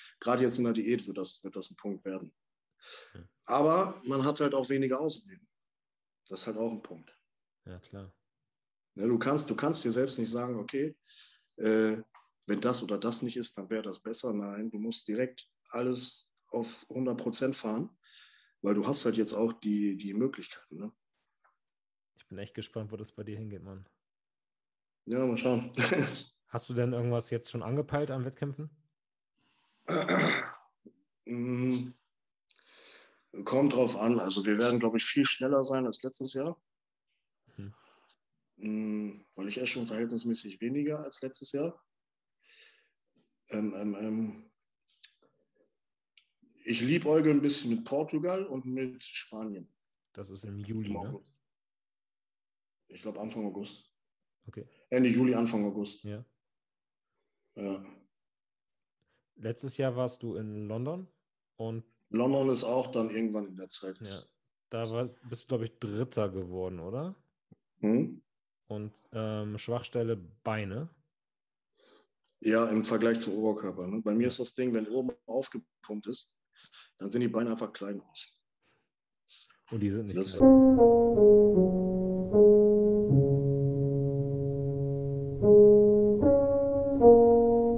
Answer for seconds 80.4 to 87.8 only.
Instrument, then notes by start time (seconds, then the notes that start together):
tuba
80.40 C4
80.77 A#3
81.15 G#3
81.54 F#3
82.32 G#3
83.09 C#3
85.42 G#3
86.21 C#4
87.00 A#3